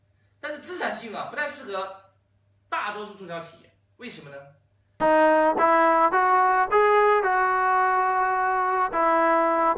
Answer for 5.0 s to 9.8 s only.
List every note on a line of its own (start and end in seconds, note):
5.00 5.56 D#4
5.58 6.12 E4
6.12 6.68 F#4
6.71 7.23 G#4
7.23 8.91 F#4
8.92 9.76 E4